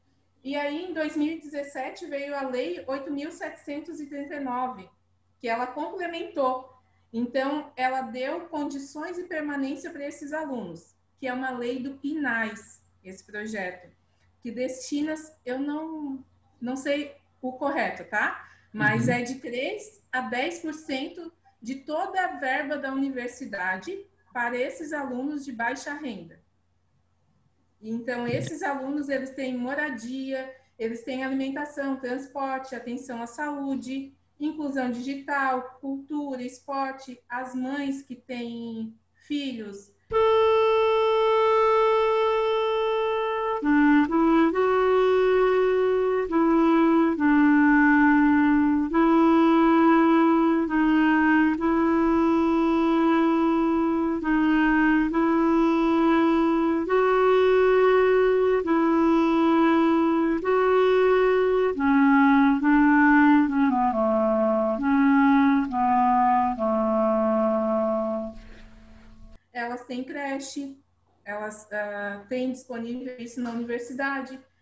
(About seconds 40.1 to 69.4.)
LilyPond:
\new Staff \with { instrumentName = "clarinet" } { \time 4/4 \tempo 4 = 68 a'1 | d'8 e'8 fis'2 e'4 | d'2 e'2 | dis'4 e'2. |
dis'4 e'2 fis'4~ | fis'4 e'2 fis'4~ | fis'8 cis'4 d'4 cis'16 b16 a4 | cis'4 b4 a2 | }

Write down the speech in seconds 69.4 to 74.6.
elas têm creche, elas uh, têm disponível isso na universidade.